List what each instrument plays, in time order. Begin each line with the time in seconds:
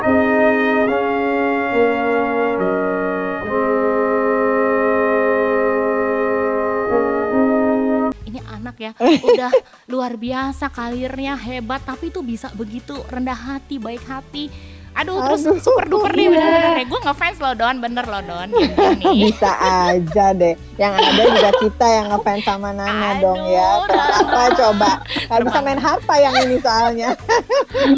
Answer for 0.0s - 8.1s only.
0.00 tuba C4, trombone D#4, horn G#4, trumpet D#5
0.87 tuba C#4, trombone C#4, trumpet F5
1.71 tuba A#3, horn A#4
2.58 tuba F#3, trumpet D#5
3.42 tuba G#3, trombone C4, horn G#4
6.88 tuba A#3, trombone C#4
7.29 tuba C4, trombone D#4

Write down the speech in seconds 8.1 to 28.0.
Ini anak ya, udah luar biasa karirnya hebat, tapi tuh bisa begitu rendah hati, baik hati Aduh, Aduh terus super duper nih bener-bener Gue ngefans lo Don, bener lo Don. Bisa aja deh. Yang ada juga kita yang ngefans sama Nana Aduh, dong ya. Kenapa coba? Gak bisa main harpa yang ini soalnya.